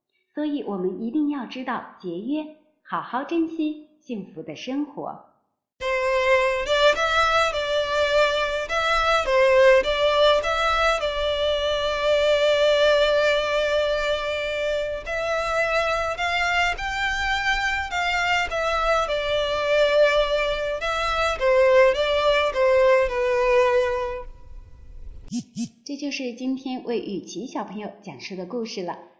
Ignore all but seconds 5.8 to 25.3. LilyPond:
\new Staff \with { instrumentName = "violin" } { \time 4/4 \tempo 4 = 104 c''4. d''8 e''4 d''4~ | d''4 e''4 c''4 d''4 | e''4 d''2.~ | d''1 |
e''2 f''4 g''4~ | g''4 f''4 e''4 d''4~ | d''2 e''4 c''4 | d''4 c''4 b'2 | }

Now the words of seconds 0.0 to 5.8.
所以我们一定要知道节约，好好珍惜幸福的生活。